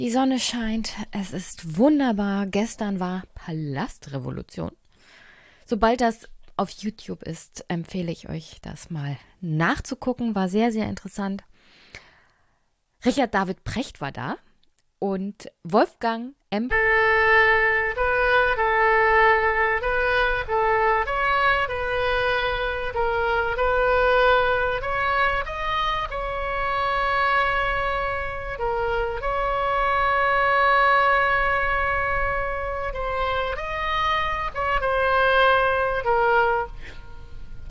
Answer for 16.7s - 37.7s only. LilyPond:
\new Staff \with { instrumentName = "oboe" } { \time 4/4 \tempo 4 = 96 a'2 b'4 a'4~ | a'4 b'4 a'4 cis''4 | b'2 ais'4 b'4~ | b'4 cis''4 dis''4 cis''4~ |
cis''2. ais'4 | cis''1~ | cis''2 c''4 dis''4~ | dis''8 cis''8 c''2 ais'4 | }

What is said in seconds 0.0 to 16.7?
Die Sonne scheint. Es ist wunderbar. Gestern war Palastrevolution. Sobald das auf YouTube ist, empfehle ich euch, das mal nachzugucken. War sehr, sehr interessant. Richard David Precht war da und Wolfgang M.